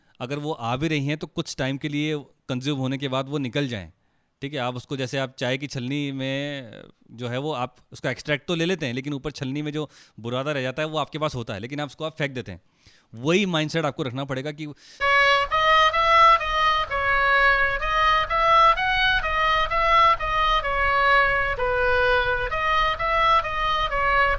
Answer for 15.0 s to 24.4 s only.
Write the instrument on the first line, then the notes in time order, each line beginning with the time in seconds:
oboe
15.00 C#5
15.50 D#5
15.92 E5
16.39 D#5
16.89 C#5
17.80 D#5
18.29 E5
18.76 F#5
19.22 D#5
19.69 E5
20.19 D#5
20.62 C#5
21.57 B4
22.50 D#5
22.98 E5
23.43 D#5
23.90 C#5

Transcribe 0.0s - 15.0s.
अगर वो आ भी रही हैं तो कुछ टाइम के लिए कंज्यूम होने के बाद वो निकल जाएँ। ठीक है, आप उसको जैसे आप चाय की छलनी में जो है वो आप उसका एक्सट्रैक्ट तो ले लेते हैं, लेकिन ऊपर छलनी में जो बुरादा रह जाता है वो आपके पास होता है, लेकिन आप उसको आप फेंक देते हैं। वही माइंडसेट आपको रखना पड़ेगा कि